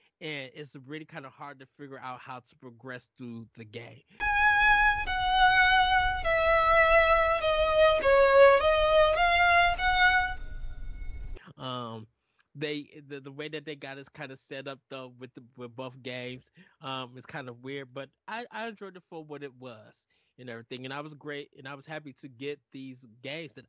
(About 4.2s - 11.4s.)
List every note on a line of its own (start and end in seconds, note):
4.20 5.06 G#5
5.06 6.23 F#5
6.23 7.41 E5
7.41 7.99 D#5
8.02 8.60 C#5
8.60 9.16 D#5
9.16 9.75 F5
9.78 10.37 F#5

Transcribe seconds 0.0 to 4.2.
and it's really kind of hard to figure out how to progress through the game